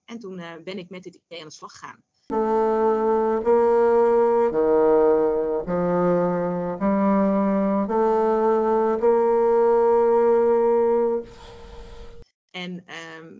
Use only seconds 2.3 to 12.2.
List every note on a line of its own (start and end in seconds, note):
2.30 3.41 A3
3.44 4.51 A#3
4.51 5.62 D#3
5.66 6.77 F3
6.79 7.87 G3
7.87 8.98 A3
9.00 11.22 A#3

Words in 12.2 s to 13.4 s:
En